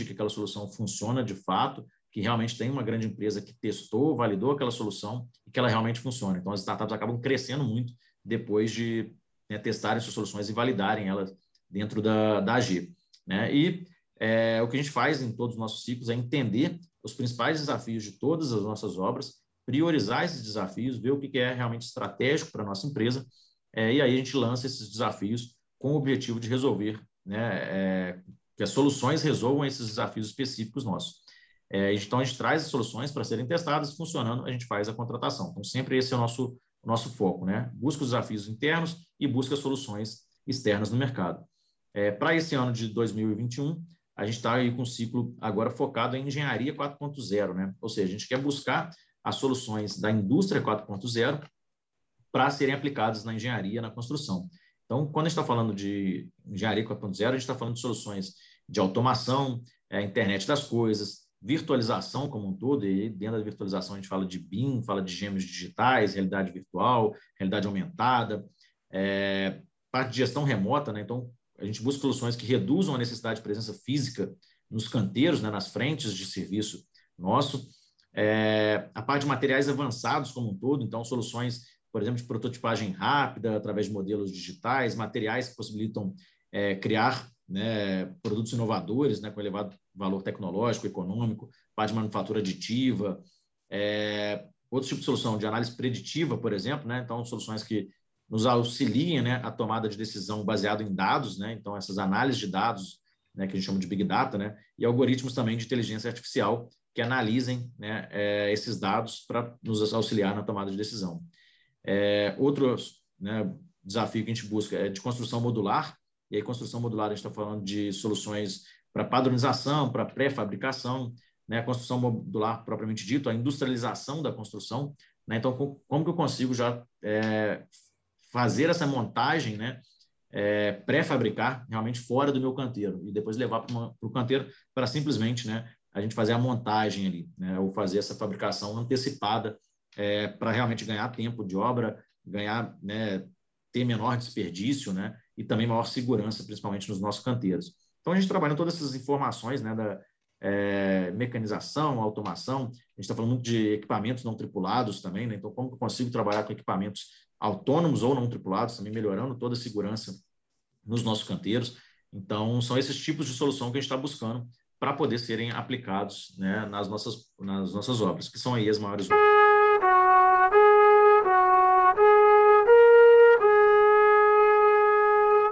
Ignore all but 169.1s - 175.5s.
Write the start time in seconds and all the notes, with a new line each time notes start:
169.10 G#4
169.81 F#4
170.51 G#4
171.24 F#4
171.96 G#4
172.66 A#4
173.40 G#4